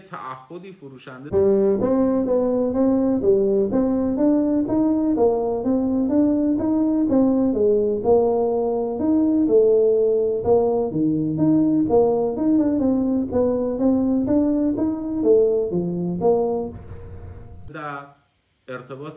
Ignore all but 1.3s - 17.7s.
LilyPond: \new Staff \with { instrumentName = "tuba" } { \time 4/4 \tempo 4 = 125 g4 c'4 b4 c'4 | g4 c'4 d'4 dis'4 | ais4 c'4 d'4 dis'4 | c'4 gis4 ais2 |
dis'4 a2 ais4 | dis4 dis'4 ais4 dis'8 d'8 | c'4 b4 c'4 d'4 | dis'4 a4 f4 ais4 | }